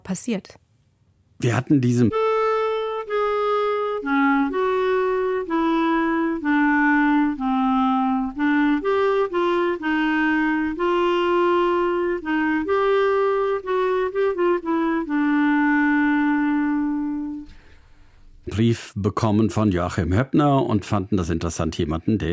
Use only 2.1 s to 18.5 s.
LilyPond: \new Staff \with { instrumentName = "clarinet" } { \time 4/4 \tempo 4 = 125 a'2 gis'2 | cis'4 fis'2 e'4~ | e'4 d'2 c'4~ | c'4 d'4 g'4 f'4 |
dis'2 f'2~ | f'4 dis'4 g'2 | fis'4 g'8 f'8 e'4 d'4~ | d'1 | }